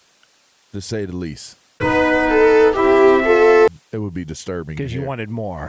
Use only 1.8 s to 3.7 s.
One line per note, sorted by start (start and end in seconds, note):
1.80 2.77 B3
1.80 2.74 D#4
1.80 2.74 B4
1.80 2.28 B4
2.29 2.73 A4
2.73 3.68 C4
2.73 3.22 E4
2.73 3.20 G4
2.73 3.68 E5
3.23 3.68 F4
3.23 3.68 A4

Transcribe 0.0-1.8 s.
to say the least.